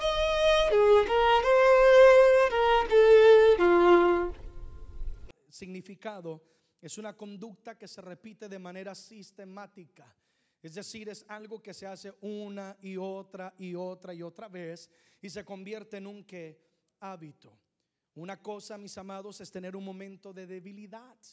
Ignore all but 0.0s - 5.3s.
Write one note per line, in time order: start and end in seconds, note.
0.00 0.70 D#5
0.70 1.06 G#4
1.07 1.43 A#4
1.43 2.49 C5
2.49 2.85 A#4
2.90 3.58 A4
3.58 4.29 F4